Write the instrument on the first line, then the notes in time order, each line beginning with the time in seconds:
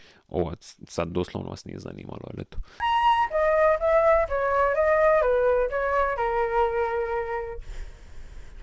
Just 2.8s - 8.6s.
flute
2.80 A#5
3.30 D#5
3.79 E5
4.28 C#5
4.74 D#5
5.21 B4
5.70 C#5
6.17 A#4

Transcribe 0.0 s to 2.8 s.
Ovo sad doslovno vas nije zanimalo, ali eto,